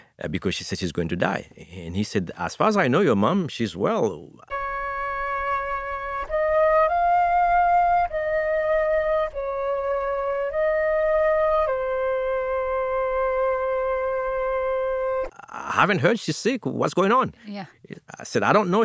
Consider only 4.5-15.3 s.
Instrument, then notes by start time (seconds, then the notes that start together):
flute
4.50 C#5
6.28 D#5
6.88 F5
8.09 D#5
9.33 C#5
10.51 D#5
11.66 C5